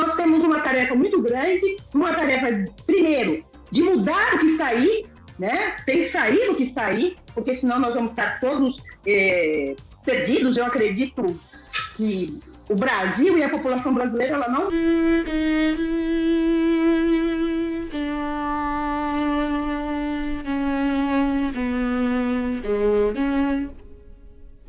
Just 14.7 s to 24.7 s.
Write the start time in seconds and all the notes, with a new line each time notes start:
14.70 E4
15.26 D#4
15.76 E4
17.91 D4
20.44 C#4
21.54 B3
22.63 G#3
23.15 C#4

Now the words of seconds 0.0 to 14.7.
nós temos uma tarefa muito grande, uma tarefa, primeiro, de mudar o que está aí, né? Tem que sair do que aí, porque senão nós vamos estar todos é, perdidos. Eu acredito que o Brasil e a população brasileira ela não